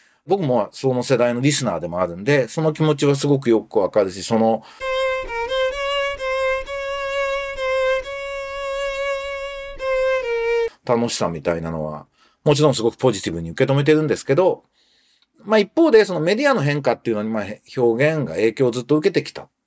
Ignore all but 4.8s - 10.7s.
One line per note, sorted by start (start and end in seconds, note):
4.80 5.25 C5
5.27 5.48 A#4
5.48 5.71 C5
5.71 6.17 C#5
6.18 6.64 C5
6.66 7.56 C#5
7.56 8.02 C5
8.03 9.76 C#5
9.79 10.22 C5
10.22 10.68 A#4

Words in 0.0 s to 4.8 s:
僕もその世代のリスナーでもあるんで、その気持ちはすごくよくわかるし、その